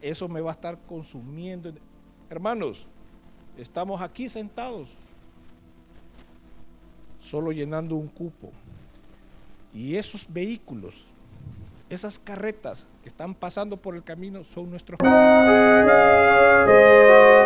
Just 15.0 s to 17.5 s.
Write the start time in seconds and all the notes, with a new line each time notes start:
15.00 C4 D#4 D#5 F#5
15.46 G#4
15.83 C#4 F5
16.27 C#5
16.66 G#3 C5 D#5
17.07 F#4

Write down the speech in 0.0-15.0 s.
eso me va a estar consumiendo. Hermanos, Estamos aquí sentados, solo llenando un cupo. Y esos vehículos, esas carretas que están pasando por el camino son nuestros